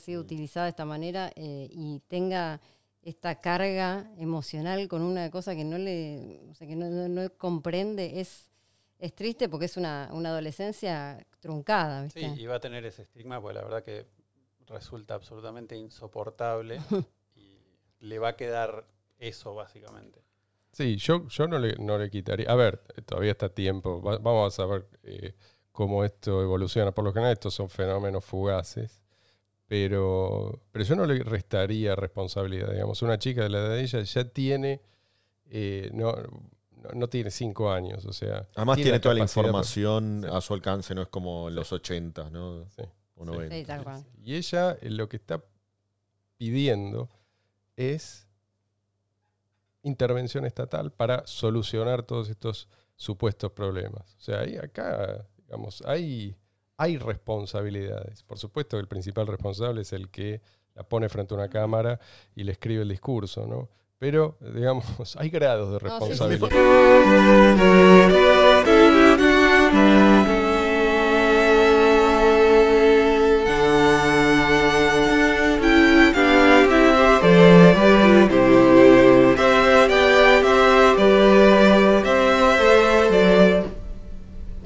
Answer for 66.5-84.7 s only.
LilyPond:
<<
  \new Staff \with { instrumentName = "violin" } { \time 4/4 \tempo 4 = 112 b'2 cis''4 d''4 | e''4 fis''4 e''2~ | e''1~ | e''4 fis''2.~ |
fis''4 g''4 f''4 e''4 | d''2 c''2 | e''4 g''4 e''4 d''4~ | d''4 e''2 d''4 | }
  \new Staff \with { instrumentName = "violin" } { \time 4/4 fis'4 b'4 ais'4 b'4 | a'8 g'8 fis'4 b'4 a'4~ | a'1~ | a'1~ |
a'2 g'4. c''8~ | c''4 b'4 g'2 | c''4 d''4 c''4 b'4~ | b'4 c''2. | }
  \new Staff \with { instrumentName = "viola" } { \time 4/4 d'2 fis'2 | e'4 d'2 cis'4~ | cis'1~ | cis'4 d'2.~ |
d'4 e'4 d'4 e'8 g'8 | a'4 g'8 f'8 e'2 | g'1~ | g'2 a'2 | }
  \new Staff \with { instrumentName = "cello" } { \time 4/4 b4 g4 fis4 b4 | cis'4 d'4 g4 a4~ | a1~ | a4 d2. |
d'4 cis'4 b4 c'4 | f4 g4 c2 | c'4 b4 c'4 g4~ | g4 c'4 a4 fis4 | }
>>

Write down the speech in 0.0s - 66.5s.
sido utilizada de esta manera eh, y tenga esta carga emocional con una cosa que no le, o sea, que no, no- no comprende, es, es triste porque es una, una adolescencia truncada, Sí, y va a tener ese estigma, porque la verdad que resulta absolutamente insoportable y le va a quedar eso básicamente. Sí, yo, yo no, le, no le quitaría. A ver, todavía está tiempo. Va- vamos a saber eh, cómo esto evoluciona. Por lo general, estos son fenómenos fugaces. Pero, pero yo no le restaría responsabilidad. Digamos, una chica de la edad de ella ya tiene. eh, no, no, tiene cinco años. O sea. Además tiene, toda la para- información a su alcance, no es como en los 80, ¿no? Sí. O 90. Sí, tal cual. Y ella eh, lo que está pidiendo es intervención estatal para solucionar todos estos supuestos problemas. O sea, ahí acá, digamos, hay, hay responsabilidades. Por supuesto que el principal responsable es el que la pone frente a una cámara y le escribe el discurso, ¿no? Pero, digamos, hay grados de No, sí, sí, responsabilidad.